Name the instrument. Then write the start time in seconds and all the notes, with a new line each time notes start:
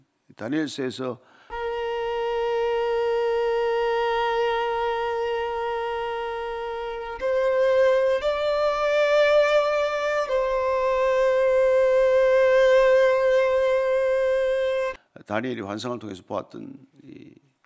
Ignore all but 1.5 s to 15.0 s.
violin
1.50 A#4
7.20 C5
8.21 D5
10.28 C5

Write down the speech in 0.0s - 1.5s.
다니엘서에서